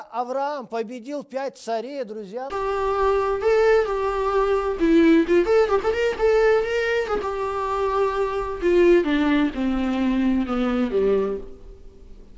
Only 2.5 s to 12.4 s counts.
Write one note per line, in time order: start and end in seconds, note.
2.50 3.41 G4
3.41 3.85 A4
3.85 4.77 G4
4.79 5.25 E4
5.27 5.45 F4
5.45 5.68 A4
5.68 5.80 G4
5.83 5.93 A4
5.93 6.16 A#4
6.18 6.64 A4
6.64 7.07 A#4
7.07 7.19 G#4
7.22 8.60 G4
8.61 9.04 F4
9.04 9.50 D4
9.54 10.46 C4
10.46 10.91 B3
10.91 11.37 G3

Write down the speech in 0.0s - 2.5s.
Авраам победил пять царей, друзья